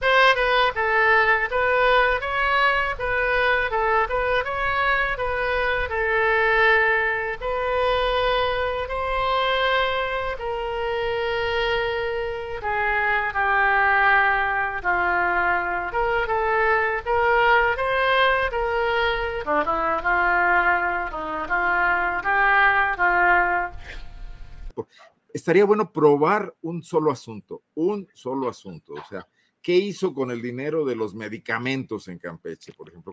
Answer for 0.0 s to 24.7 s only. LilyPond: \new Staff \with { instrumentName = "oboe" } { \time 4/4 \tempo 4 = 81 c''8 b'8 a'4 b'4 cis''4 | b'4 a'8 b'8 cis''4 b'4 | a'2 b'2 | c''2 ais'2~ |
ais'4 gis'4 g'2 | f'4. ais'8 a'4 ais'4 | c''4 ais'4~ ais'16 d'16 e'8 f'4~ | f'8 dis'8 f'4 g'4 f'4 | }